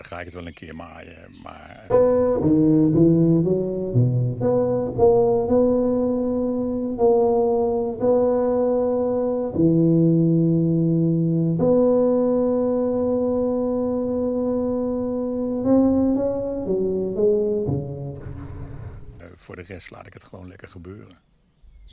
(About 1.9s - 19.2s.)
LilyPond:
\new Staff \with { instrumentName = "tuba" } { \time 4/4 \tempo 4 = 118 b4 dis4 e4 fis4 | b,4 b4 ais4 b4~ | b2 ais2 | b2. e4~ |
e2. b4~ | b1~ | b2. c'4 | cis'4 fis4 gis4 cis4 | }